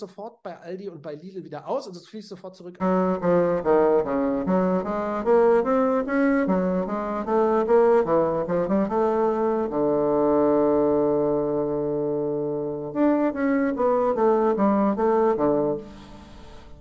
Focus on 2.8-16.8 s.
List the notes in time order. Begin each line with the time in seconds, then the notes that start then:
2.80 F#3
3.21 F3
3.63 D#3
4.04 C#3
4.45 F#3
4.83 G#3
5.24 A#3
5.63 C4
6.06 C#4
6.47 F#3
6.86 G#3
7.25 A3
7.66 A#3
8.04 E3
8.47 F3
8.68 G3
8.88 A3
9.70 D3
12.93 D4
13.33 C#4
13.76 B3
14.14 A3
14.56 G3
14.95 A3
15.36 D3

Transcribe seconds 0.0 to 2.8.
sofort bei Aldi und bei Lidl wieder aus und es fließt sofort zurück.